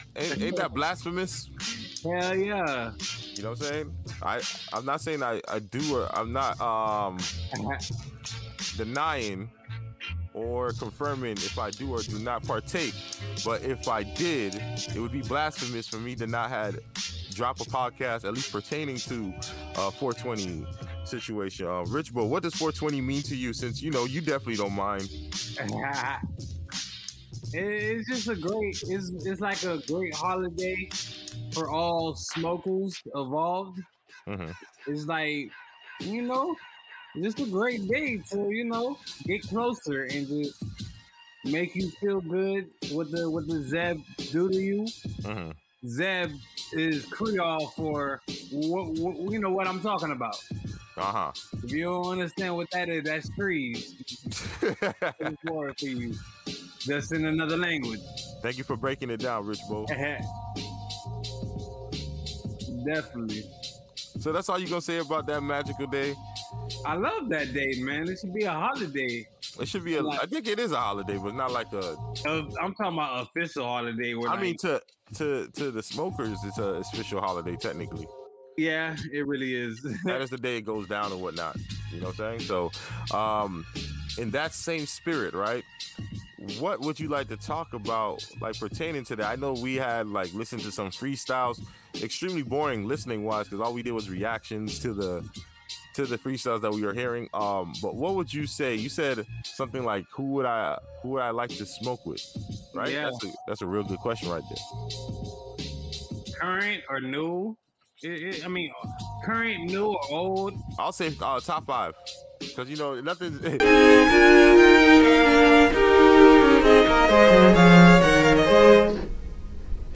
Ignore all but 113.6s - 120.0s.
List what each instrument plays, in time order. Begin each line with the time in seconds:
113.60 cello C4, viola D#4, violin G#4 G#5
114.08 cello D4, viola F4, violin A#4
114.55 cello D#4, violin G5
114.79 viola D#4
115.01 cello A#3, violin F5
115.23 viola D4
115.71 viola D#4, cello D#4, violin G4 A#4
116.41 cello C#4
116.61 cello C4, violin G#4 D#5
116.86 cello A#3, violin A#4
117.08 cello G#3, viola G#4, violin C5
117.30 cello F#3
117.53 cello F3, violin C#5 F5
118.01 cello D#3, viola A#4, violin F#5
118.23 violin F5
118.36 violin D#5
118.44 cello G#3, viola G#4, violin C5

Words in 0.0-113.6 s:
Ain't, ain't that blasphemous? Hell yeah. You know what I'm saying? I I'm not saying I I do or I'm not um denying or confirming if I do or do not partake. But if I did, it would be blasphemous for me to not had drop a podcast at least pertaining to uh 420 situation. Uh, Rich, but what does 420 mean to you? Since you know you definitely don't mind. it's just a great. It's it's like a great holiday for all smokers involved. Mhm. It's like you know, just a great day to you know get closer and just make you feel good. What the what the Zeb do to you? Mhm. Zeb is Creole for what, what you know what I'm talking about. Uh huh. If you don't understand what that is, that's trees. huh. It's more for you. Just in another language. Thank you for breaking it down, Rich Bo. Definitely. So that's all you gonna say about that magical day? I love that day, man. It should be a holiday. It should be a. I think it is a holiday, but not like a. Uh, I'm talking about official holiday. Where I like- mean, to to to the smokers, it's a official holiday technically. yeah, it really is. that is the day it goes down and whatnot. You know what I'm saying? So, um, in that same spirit, right? What would you like to talk about, like pertaining to that? I know we had like listened to some freestyles, extremely boring listening wise, because all we did was reactions to the to the freestyles that we were hearing. Um, but what would you say? You said something like, "Who would I who would I like to smoke with?" Right? Yeah. That's a that's a real good question right there. current or new? It- it- I mean, current, new, or old? I'll say uh, top five because you know nothing